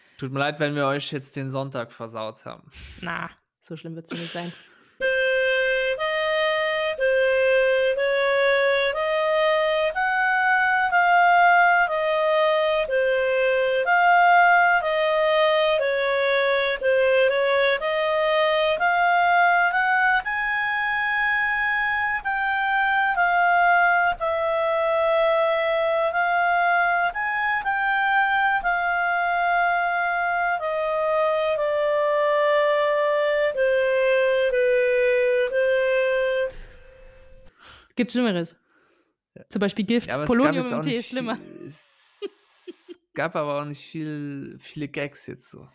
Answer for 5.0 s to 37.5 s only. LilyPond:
\new Staff \with { instrumentName = "clarinet" } { \time 4/4 \tempo 4 = 61 c''4 dis''4 c''4 cis''4 | dis''4 fis''4 f''4 dis''4 | c''4 f''4 dis''4 cis''4 | c''8 cis''8 dis''4 f''4 fis''8 gis''8~ |
gis''4. g''4 f''4 e''8~ | e''4. f''4 gis''8 g''4 | f''2 dis''4 d''4~ | d''4 c''4 b'4 c''4 | }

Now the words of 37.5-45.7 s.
Gibt Schlimmeres. Zum Beispiel Gift. Ja, Polonium im Tee ist schlimmer. Es gab aber auch nicht viel, viele Gags jetzt so.